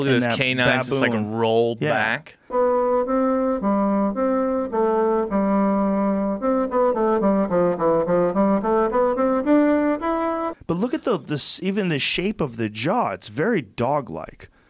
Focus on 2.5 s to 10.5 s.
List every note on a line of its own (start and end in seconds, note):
2.50 3.05 B3
3.05 3.61 C4
3.61 4.14 G3
4.14 4.69 C4
4.71 5.26 A3
5.30 6.40 G3
6.40 6.67 C4
6.70 6.93 B3
6.93 7.20 A3
7.20 7.48 G3
7.49 7.77 F3
7.77 8.05 E3
8.06 8.33 F3
8.33 8.61 G3
8.62 8.90 A3
8.90 9.15 B3
9.15 9.43 C4
9.44 9.99 D4
10.00 10.53 E4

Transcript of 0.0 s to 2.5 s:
look at and those canines just like baboon. rolled Yeah. back.